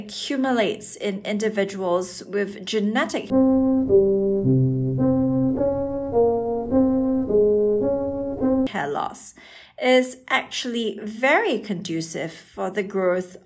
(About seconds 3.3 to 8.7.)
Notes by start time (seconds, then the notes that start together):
3.30 C4
3.88 G3
4.43 C3
4.97 C4
5.55 C#4
6.12 A#3
6.70 C4
7.28 G#3
7.81 C#4
8.40 C4